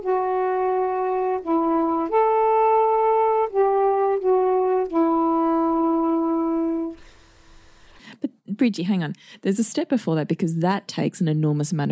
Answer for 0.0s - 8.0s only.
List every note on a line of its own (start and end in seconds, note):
0.00 1.40 F#4
1.41 2.09 E4
2.09 3.48 A4
3.49 4.19 G4
4.19 4.87 F#4
4.87 6.96 E4